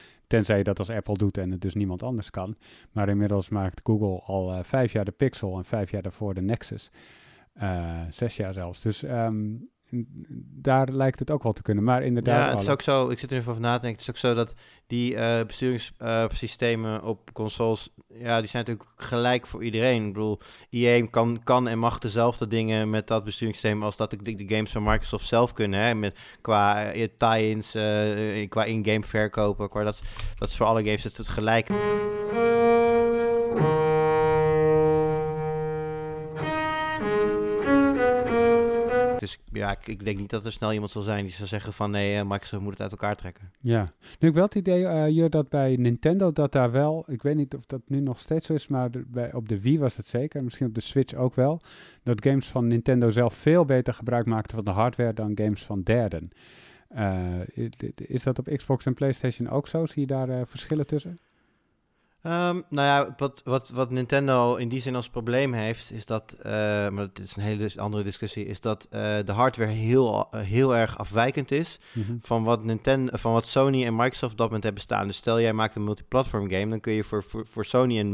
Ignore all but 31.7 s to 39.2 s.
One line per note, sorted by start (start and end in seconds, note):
31.70 32.32 G#3
32.32 33.58 A#3
33.59 36.40 D#3
36.42 37.01 D#4
37.01 37.63 G#3
37.63 37.95 C#4
37.95 38.27 B3
38.28 38.88 A#3
38.88 39.19 B3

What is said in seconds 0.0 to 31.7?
Tenzij je dat als Apple doet en het dus niemand anders kan. Maar inmiddels maakt Google al uh, vijf jaar de Pixel en vijf jaar daarvoor de Nexus. zes jaar zelfs. Dus um, daar lijkt het ook wel te kunnen. Maar inderdaad. Ja, het is ook zo. Ik zit er even over na te denken. Het is ook zo dat die uh, besturingssystemen uh, op consoles. Ja, die zijn natuurlijk gelijk voor iedereen. Ik bedoel, EA kan, kan en mag dezelfde dingen met dat besturingssysteem. als dat de, de games van Microsoft zelf kunnen. Hè? Met, qua uh, tie-ins, qua in-game verkopen. Qua dat, dat is voor alle games het, het gelijk.